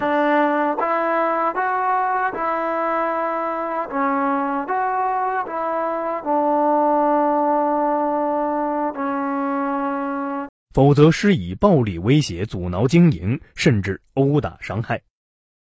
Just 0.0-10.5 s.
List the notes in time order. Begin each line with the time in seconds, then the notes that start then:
0.00 D4
0.80 E4
1.55 F#4
2.33 E4
3.89 C#4
4.68 F#4
5.46 E4
6.23 D4
8.94 C#4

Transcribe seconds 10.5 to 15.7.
否则施以暴力威胁、阻挠经营，甚至殴打伤害。